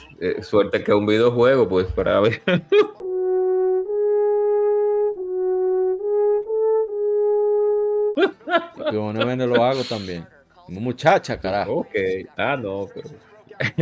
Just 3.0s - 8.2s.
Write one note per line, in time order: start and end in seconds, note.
3.00 3.85 F#4
3.85 5.14 G#4
5.15 5.98 F#4
5.98 6.41 G#4
6.46 6.87 A4
6.87 8.15 G#4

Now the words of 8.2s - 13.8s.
Como no vende lo hago también. Muchacha, carajo. ok, ah, no, pero.